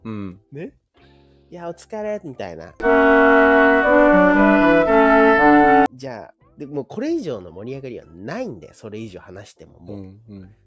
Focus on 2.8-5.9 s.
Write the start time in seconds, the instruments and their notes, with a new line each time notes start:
2.80 bassoon A#3, clarinet C#4, oboe F#4, flute E5
3.82 bassoon B3, clarinet D4, flute D5
4.12 bassoon F#3
4.33 bassoon G3, oboe B4, flute E5
4.60 bassoon E3
4.85 bassoon A3, clarinet C#4, oboe A4
5.36 bassoon D3, clarinet D4, flute F#5
5.62 clarinet C#4